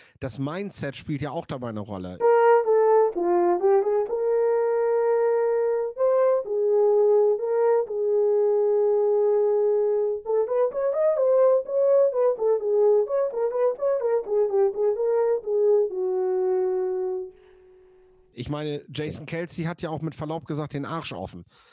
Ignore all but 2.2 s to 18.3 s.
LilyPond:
\new Staff \with { instrumentName = "horn" } { \time 4/4 \tempo 4 = 127 ais'4 a'4 f'4 g'8 gis'8 | ais'1 | c''4 gis'2 ais'4 | gis'1~ |
gis'4 a'8 b'8 cis''8 dis''8 c''4 | cis''4 b'8 a'8 gis'4 cis''8 ais'8 | b'8 cis''8 ais'8 gis'8 g'8 gis'8 ais'4 | gis'4 fis'2. | }